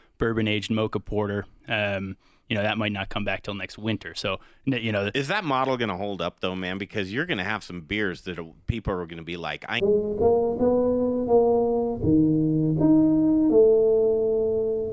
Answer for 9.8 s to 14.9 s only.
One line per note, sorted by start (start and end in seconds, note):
9.80 10.17 G#3
10.20 10.57 A#3
10.59 11.27 B3
11.27 12.00 A#3
12.03 12.76 D#3
12.79 13.50 D#4
13.50 14.92 A3